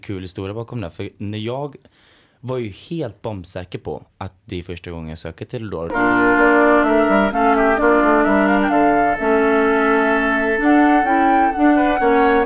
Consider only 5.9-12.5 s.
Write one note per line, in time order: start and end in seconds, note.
5.90 6.36 A#2
5.90 7.31 D4
5.90 6.86 F4
5.90 6.37 A#4
6.36 6.83 A#3
6.36 6.83 D5
6.83 7.06 A3
6.83 7.33 A#4
6.83 7.30 E5
7.09 7.31 G3
7.31 7.78 A3
7.31 7.75 C#4
7.31 7.57 A4
7.31 7.55 F5
7.55 7.80 G4
7.55 7.77 E5
7.75 8.02 A#3
7.75 9.16 D4
7.75 8.24 F4
7.75 8.24 D5
8.02 8.25 A3
8.24 8.69 G3
8.24 8.70 A#4
8.24 8.47 E5
8.47 8.59 F5
8.62 8.69 G5
8.69 9.16 D3
8.69 11.76 A4
8.69 9.16 F5
9.18 10.60 A3
9.18 10.57 C#4
9.18 10.59 E5
10.57 11.03 D4
10.57 11.05 F#5
11.03 11.50 C#4
11.03 11.51 E4
11.03 11.52 G5
11.52 11.98 D4
11.52 12.00 D4
11.52 12.46 F#5
11.76 11.99 B4
11.98 12.46 A#3
11.98 12.45 C#4
11.98 12.46 C#5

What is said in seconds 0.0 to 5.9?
kul historia bakom det. För när jag var ju helt bombsäker på att det är första gången jag söker till Eldor.